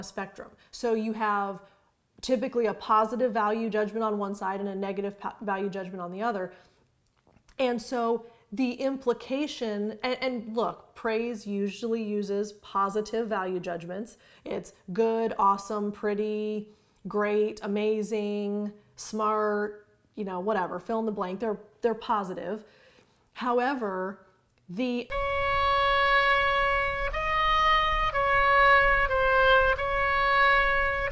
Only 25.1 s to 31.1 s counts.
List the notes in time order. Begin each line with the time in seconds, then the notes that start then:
25.10 C#5
27.12 D#5
28.13 C#5
29.09 C5
29.77 C#5